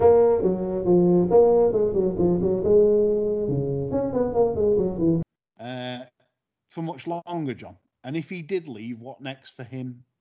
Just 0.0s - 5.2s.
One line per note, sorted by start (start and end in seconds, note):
0.00 0.42 A#3
0.42 0.85 F#3
0.85 1.28 F3
1.30 1.72 A#3
1.72 1.93 G#3
1.93 2.15 F#3
2.18 2.40 F3
2.41 2.63 F#3
2.63 3.48 G#3
3.48 3.91 C#3
3.91 4.13 C#4
4.13 4.34 B3
4.34 4.55 A#3
4.55 4.77 G#3
4.77 4.98 F#3
4.98 5.20 E3